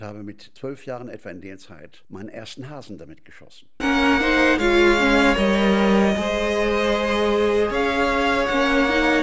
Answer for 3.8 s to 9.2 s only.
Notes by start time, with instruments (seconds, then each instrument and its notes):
3.80 cello A#3, viola C#4, violin A#4 F#5
4.20 viola D#4, violin C5
4.57 cello G#3, viola F4, violin C#5 F5
4.98 viola C#4
5.35 cello G3, viola A#4, violin D#5
6.16 cello G#3, viola G#4, violin C5
7.70 cello C#4, violin C#5 F5
8.45 cello A#3, viola C#4, violin F#5
8.89 viola D#4